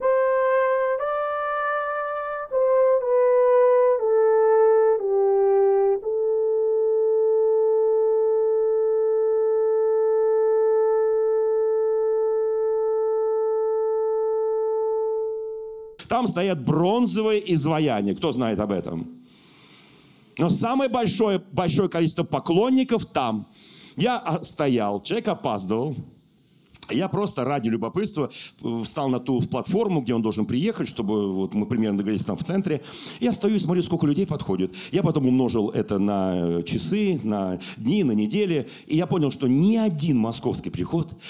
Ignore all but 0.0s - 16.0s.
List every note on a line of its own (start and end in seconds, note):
0.00 0.99 C5
0.99 2.49 D5
2.50 3.00 C5
3.00 3.99 B4
3.99 4.99 A4
4.99 5.99 G4
6.02 15.99 A4